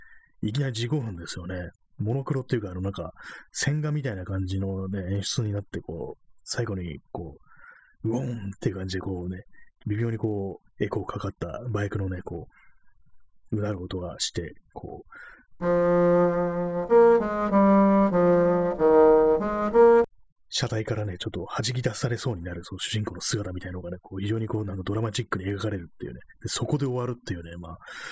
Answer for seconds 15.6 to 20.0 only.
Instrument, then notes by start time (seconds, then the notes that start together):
bassoon
15.61 F3
16.88 A#3
17.19 G#3
17.50 G3
18.11 F3
18.78 D#3
19.39 G#3
19.72 A#3